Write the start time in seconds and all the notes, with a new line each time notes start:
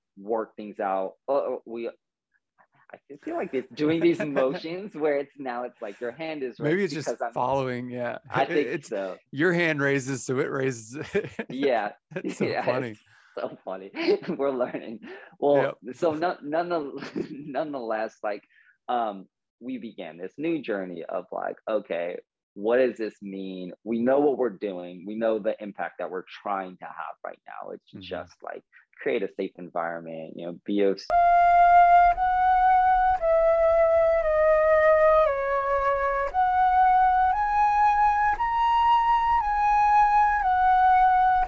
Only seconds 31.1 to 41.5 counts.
31.10 F5
32.14 F#5
33.19 E5
34.23 D#5
35.26 C#5
36.31 F#5
37.32 G#5
38.37 A#5
39.40 G#5
40.42 F#5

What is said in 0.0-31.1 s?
work things out. Oh, we I feel like it's doing these motions where it's now it's like your hand is maybe it's just I'm, following. Yeah, I think it's so. Your hand raises, so it raises. yeah, it's so yeah, funny. It's so funny. We're learning. Well, yep. so none, none, nonetheless, like um, we began this new journey of like, okay, what does this mean? We know what we're doing. We know the impact that we're trying to have right now. It's mm-hmm. just like create a safe environment you know be,